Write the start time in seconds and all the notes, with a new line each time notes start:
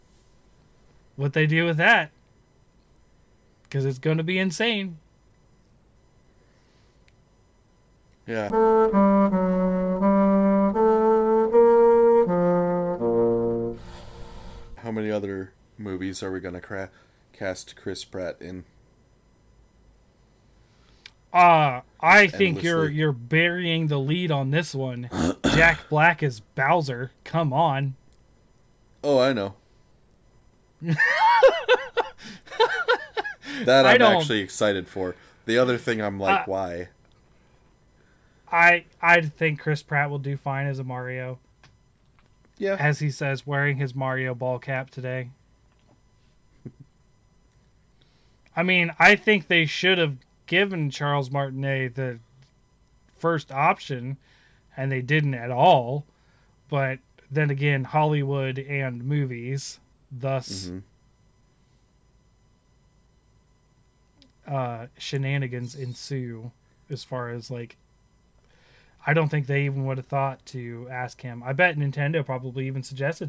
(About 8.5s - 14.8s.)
8.50 A3
8.92 G3
9.30 F#3
9.99 G3
10.73 A3
11.51 A#3
12.25 F3
12.97 A#2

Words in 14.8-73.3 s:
How many other movies are we gonna cra- cast Chris Pratt in? Uh, I think you're you're burying the lead on this one. Jack Black is Bowser. Come on. Oh, I know. that I'm actually excited for. The other thing, I'm like, Uh, why? I I think Chris Pratt will do fine as a Mario, Yeah, as he says, wearing his Mario ball cap today. I mean, I think they should have given Charles Martinet the first option, and they didn't at all. But then again, Hollywood and movies, thus Mhm. uh, shenanigans ensue as far as like I don't think they even would have thought to ask him. I bet Nintendo probably even suggested